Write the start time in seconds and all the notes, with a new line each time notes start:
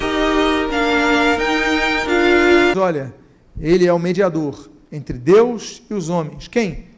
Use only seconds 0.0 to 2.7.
0.00 D#4 G4 A#4 D#5
0.69 A#3 D4 F5
1.37 D#4 G5
2.06 D4 F4 F5